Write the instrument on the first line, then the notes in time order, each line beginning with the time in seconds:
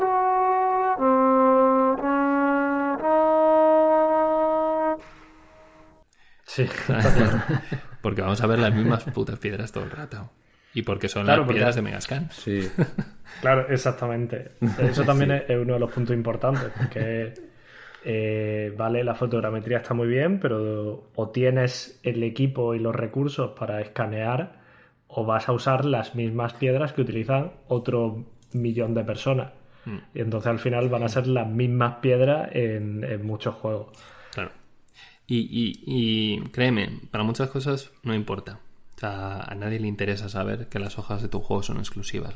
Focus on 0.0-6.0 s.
trombone
0.00 F#4
0.97 C4
1.98 C#4
2.99 D#4